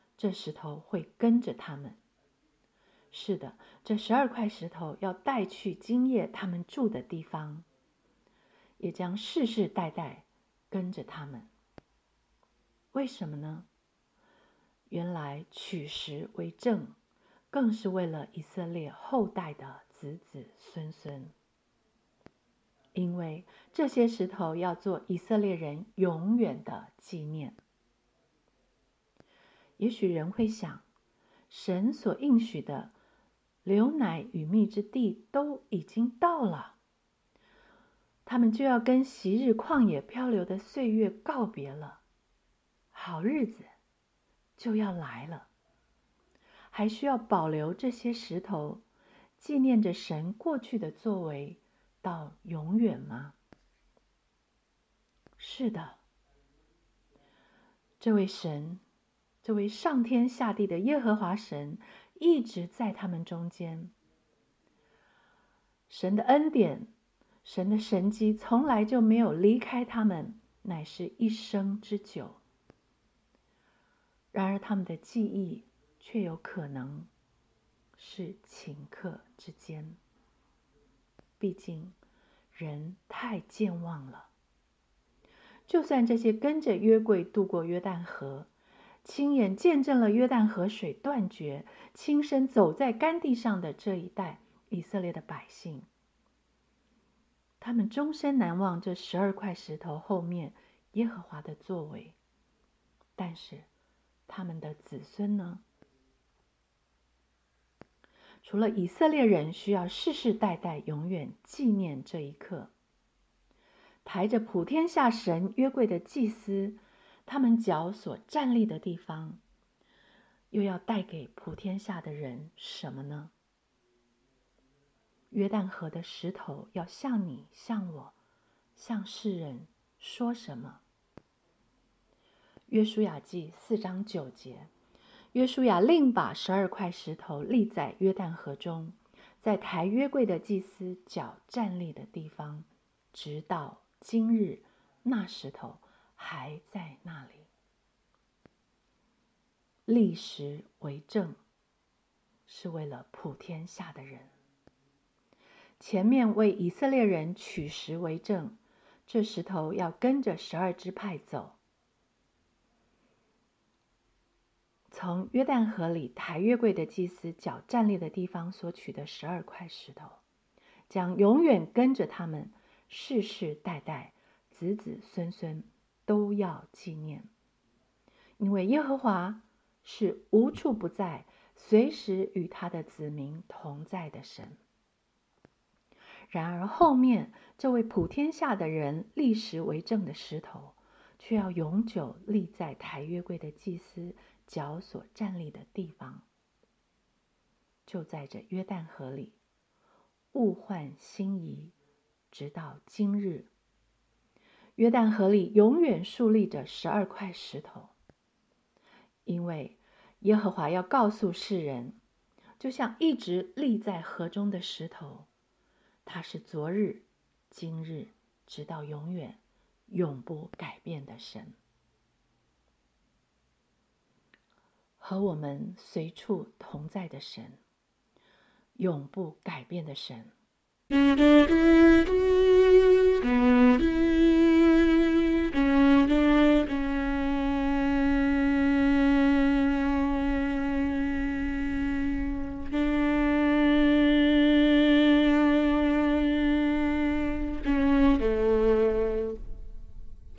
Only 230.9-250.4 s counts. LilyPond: \new Staff \with { instrumentName = "viola" } { \time 4/4 \tempo 4 = 104 cis'8 d'8 e'4 fis'2 | b4 e'2. | cis'4 d'4 cis'2~ | cis'1~ |
cis'1~ | cis'8 d'2.~ d'8~ | d'1~ | d'4 cis'4 a2 | }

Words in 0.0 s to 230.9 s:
这石头会跟着他们。是的，这十二块石头要带去今夜他们住的地方，也将世世代代跟着他们。为什么呢？原来取石为证。更是为了以色列后代的子子孙孙，因为这些石头要做以色列人永远的纪念。也许人会想，神所应许的流奶与蜜之地都已经到了，他们就要跟昔日旷野漂流的岁月告别了，好日子就要来了。还需要保留这些石头，纪念着神过去的作为，到永远吗？是的，这位神，这位上天下地的耶和华神，一直在他们中间。神的恩典，神的神迹，从来就没有离开他们，乃是一生之久。然而，他们的记忆。却有可能是顷刻之间。毕竟人太健忘了。就算这些跟着约柜渡过约旦河，亲眼见证了约旦河水断绝，亲身走在干地上的这一代以色列的百姓，他们终身难忘这十二块石头后面耶和华的作为。但是他们的子孙呢？除了以色列人需要世世代代永远纪念这一刻，抬着普天下神约柜的祭司，他们脚所站立的地方，又要带给普天下的人什么呢？约旦河的石头要向你、向我、向世人说什么？约书亚记四章九节。约书亚另把十二块石头立在约旦河中，在抬约柜的祭司脚站立的地方，直到今日，那石头还在那里。立石为证，是为了普天下的人。前面为以色列人取石为证，这石头要跟着十二支派走。从约旦河里抬约柜的祭司脚站立的地方所取的十二块石头，将永远跟着他们，世世代代、子子孙孙都要纪念。因为耶和华是无处不在、随时与他的子民同在的神。然而后面这位普天下的人立石为证的石头，却要永久立在抬约柜的祭司。脚所站立的地方，就在这约旦河里，物换星移，直到今日。约旦河里永远竖立着十二块石头，因为耶和华要告诉世人，就像一直立在河中的石头，他是昨日、今日，直到永远、永不改变的神。和我们随处同在的神，永不改变的神，